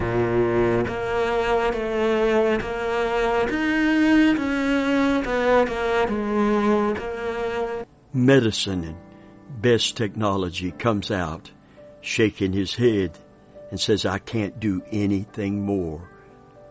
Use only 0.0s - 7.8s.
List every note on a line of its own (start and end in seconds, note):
0.00 0.85 A#2
0.87 1.73 A#3
1.73 2.60 A3
2.60 3.47 A#3
3.49 4.36 D#4
4.36 5.23 C#4
5.25 5.67 B3
5.67 6.08 A#3
6.08 6.95 G#3
6.98 7.84 A#3